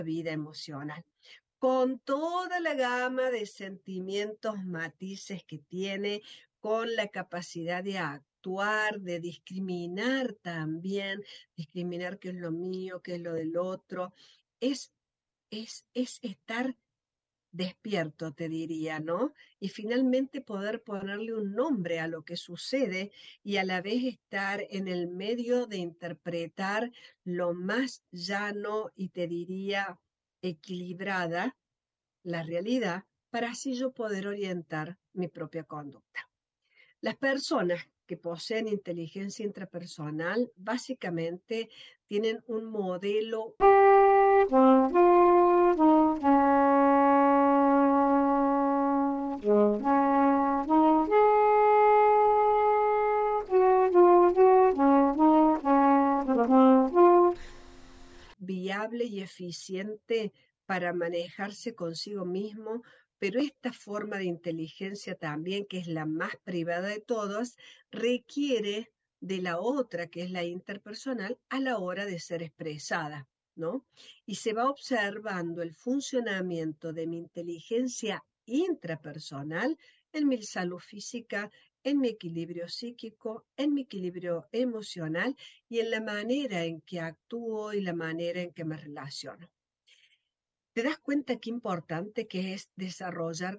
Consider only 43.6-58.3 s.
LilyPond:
\new Staff \with { instrumentName = "saxophone" } { \time 4/4 \tempo 4 = 140 g'2 c'4 f'4~ | f'4 dis'4 cis'2~ | cis'1~ | cis'4. gis4 cis'4.~ |
cis'8 dis'4 gis'2~ gis'8~ | gis'2. fis'4 | f'4 fis'4 cis'4 dis'4 | cis'4. c'16 ais16 c'4 f'4 | }